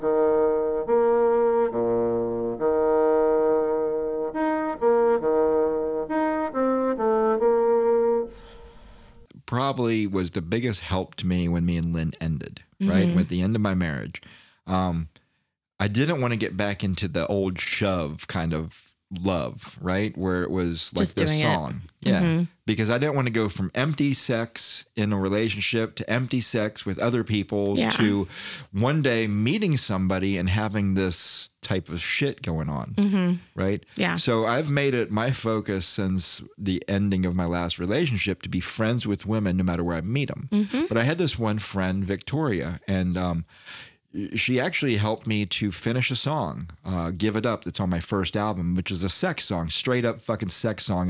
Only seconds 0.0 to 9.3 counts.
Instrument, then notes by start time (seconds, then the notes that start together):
bassoon
0.00 D#3
0.86 A#3
1.71 A#2
2.58 D#3
4.33 D#4
4.80 A#3
5.19 D#3
6.08 D#4
6.53 C4
6.96 A3
7.39 A#3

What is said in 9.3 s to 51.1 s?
probably was the biggest help to me when me and Lynn ended, right? At the end of my marriage. Um, I didn't want to get back into the old shove kind of love, right? Where it was like Just the doing it. song. Yeah. Mm-hmm. Because I didn't want to go from empty sex in a relationship to empty sex with other people Yeah. to one day meeting somebody and having this type of shit going on. Mm-hmm. Right. Yeah. So I've made it my focus since the ending of my last relationship to be friends with women no matter where I meet them. Mm-hmm. But I had this one friend, Victoria, and um, she actually helped me to finish a song, uh, "Give It Up," that's on my first album, which is a sex song, straight up fucking sex song.